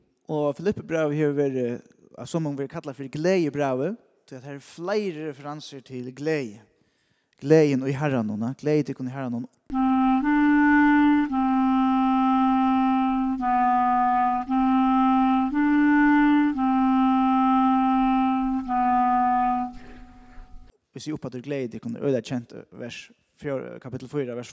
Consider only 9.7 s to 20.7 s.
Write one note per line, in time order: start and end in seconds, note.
9.70 10.22 C4
10.22 11.27 D4
11.29 13.38 C4
13.38 14.44 B3
14.47 15.51 C4
15.51 16.54 D4
16.54 18.64 C4
18.65 19.70 B3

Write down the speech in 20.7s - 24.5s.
vi ser upp att glede til det i öda kjent vers 4, kapittel 4, vers